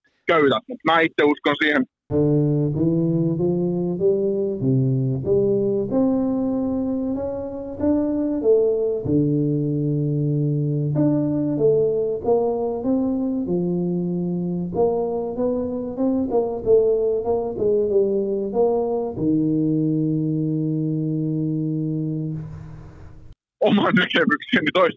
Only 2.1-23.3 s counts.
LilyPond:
\new Staff \with { instrumentName = "tuba" } { \time 4/4 \tempo 4 = 95 d4 e4 f4 g4 | c4 g4 c'2 | cis'4 d'4 a4 d4~ | d2 d'4 a4 |
ais4 c'4 f2 | ais4 b4 c'8 ais8 a4 | ais8 gis8 g4 ais4 dis4~ | dis1 | }